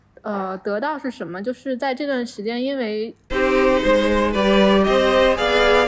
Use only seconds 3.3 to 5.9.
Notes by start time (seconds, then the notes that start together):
3.30 C4 D#4 G4 C5
3.82 G#3 C5
4.31 G3 G4 B4 D5
4.83 C4 C5 D#5
5.35 B3 G#4 D5 F5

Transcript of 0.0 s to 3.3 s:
呃，得到是什么？就是在这段时间，因为